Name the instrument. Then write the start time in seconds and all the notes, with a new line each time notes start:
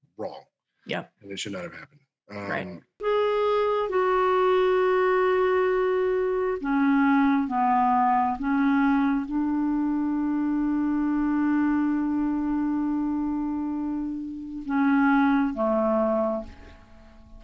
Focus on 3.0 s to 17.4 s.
clarinet
3.00 G#4
3.89 F#4
6.61 C#4
7.47 B3
8.39 C#4
9.25 D4
14.65 C#4
15.53 A3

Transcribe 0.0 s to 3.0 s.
wrong. Yeah. And it should not have happened. Um, right.